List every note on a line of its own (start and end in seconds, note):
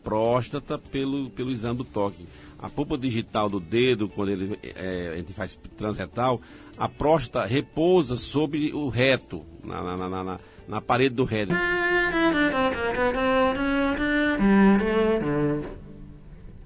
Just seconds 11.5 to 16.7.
11.50 12.12 F4
12.12 12.32 E4
12.32 12.52 D4
12.52 12.72 C4
12.74 12.95 A#3
12.95 13.14 B3
13.14 13.55 C4
13.55 13.97 C#4
13.98 14.39 D4
14.39 14.79 G3
14.79 15.20 A3
15.20 15.62 D3